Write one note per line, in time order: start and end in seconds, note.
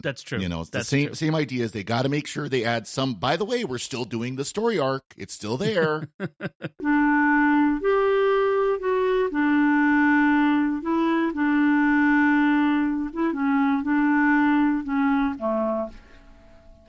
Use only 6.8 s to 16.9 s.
6.80 7.80 D4
7.80 8.79 G4
8.79 9.29 F#4
9.30 10.82 D4
10.82 11.32 E4
11.33 13.10 D4
13.13 13.32 E4
13.32 13.82 C#4
13.82 14.83 D4
14.83 15.34 C#4
15.38 15.88 A3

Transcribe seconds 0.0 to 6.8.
That's true. You know, it's That's the same true. same idea as they got to make sure they add some. By the way, we're still doing the story arc. It's still there.